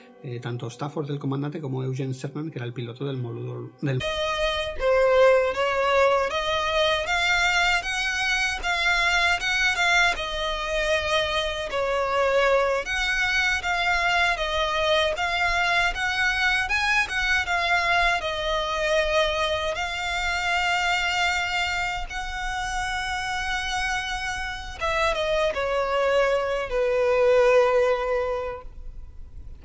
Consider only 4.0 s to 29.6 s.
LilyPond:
\new Staff \with { instrumentName = "violin" } { \time 4/4 \tempo 4 = 78 dis''4 c''4 cis''4 dis''4 | f''4 fis''4 f''4 fis''8 f''8 | dis''2 cis''4. fis''8~ | fis''8 f''4 dis''4 f''4 fis''8~ |
fis''8 gis''8 fis''8 f''4 dis''4.~ | dis''8 f''2. fis''8~ | fis''2. e''8 dis''8 | cis''4. b'2~ b'8 | }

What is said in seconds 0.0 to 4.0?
eh, tanto Stafford, el comandante, como Eugene Cernan, que era el piloto del módulo, del